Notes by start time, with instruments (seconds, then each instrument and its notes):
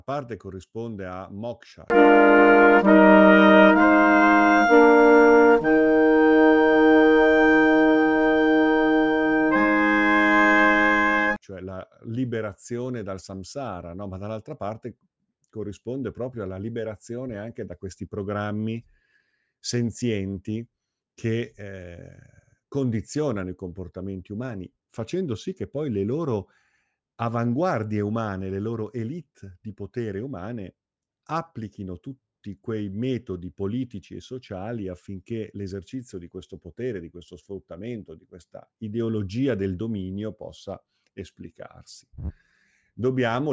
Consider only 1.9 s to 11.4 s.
1.90 bassoon G#3, saxophone D4, trumpet F4, clarinet A#4
2.81 bassoon G3, saxophone D#4, trumpet A#4, clarinet D#5
3.74 bassoon G#3, trumpet C5, clarinet F5
4.66 bassoon A#3, saxophone D4, trumpet A#4
5.58 bassoon D#3, saxophone D#4, clarinet G5
9.50 bassoon G#3, trumpet C5, clarinet G#5